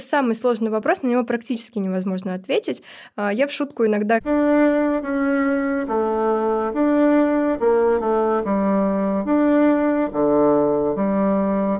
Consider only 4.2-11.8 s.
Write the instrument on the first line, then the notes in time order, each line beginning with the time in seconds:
bassoon
4.24 D4
5.02 C#4
5.87 A3
6.74 D4
7.60 A#3
8.00 A3
8.44 G3
9.25 D4
10.12 D3
10.95 G3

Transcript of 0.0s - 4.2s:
самый сложный вопрос, на него практически невозможно ответить. А, я в шутку иногда,